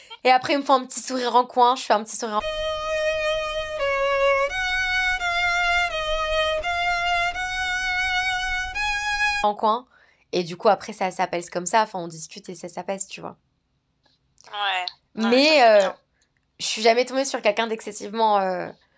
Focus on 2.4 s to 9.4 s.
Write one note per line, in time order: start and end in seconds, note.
2.40 3.79 D#5
3.79 4.49 C#5
4.49 5.19 F#5
5.19 5.89 F5
5.89 6.60 D#5
6.63 7.33 F5
7.33 8.74 F#5
8.74 9.44 G#5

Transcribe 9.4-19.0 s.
en coin, et du coup, après, ça s'apaise comme ça, enfin, on discute et ça s'apaise, tu vois. Ouais. Mais euh, je suis jamais tombée sur quelqu'un d'excessivement